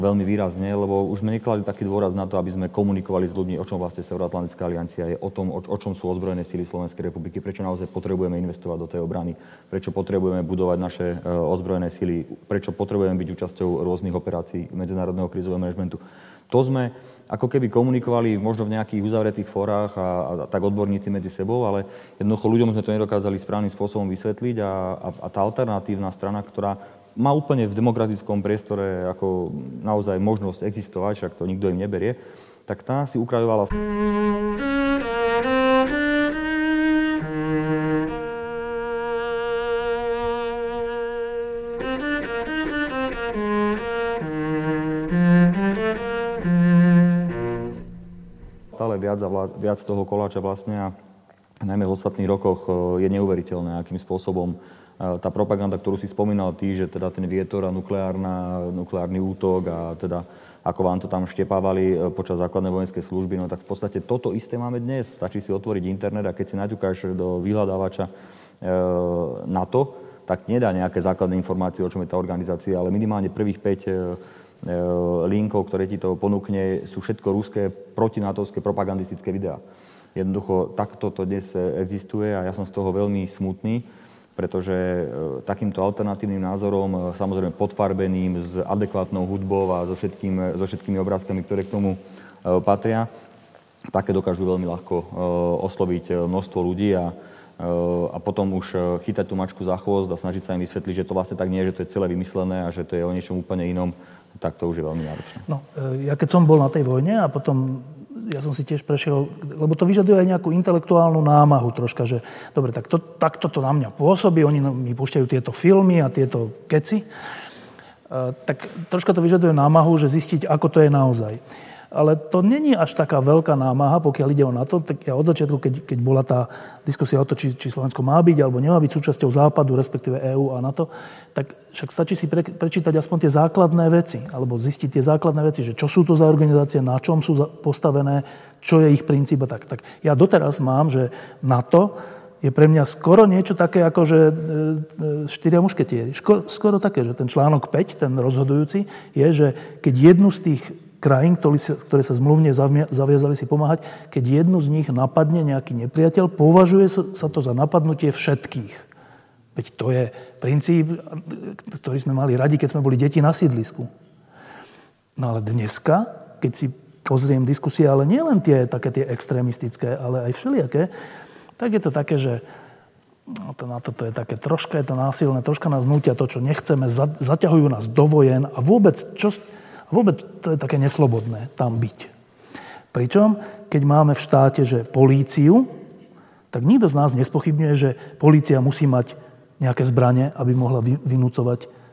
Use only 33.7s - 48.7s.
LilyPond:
\new Staff \with { instrumentName = "cello" } { \time 4/4 \tempo 4 = 137 gis2 cis'4 ais4 | c'4 d'4 dis'2 | dis2 ais2~ | ais1~ |
ais2~ ais8 c'8 d'8 ais8 | dis'8 d'8 c'8 ais8 gis4 ais4 | dis2 f4 g8 a8 | ais4 f2 ais,4 | }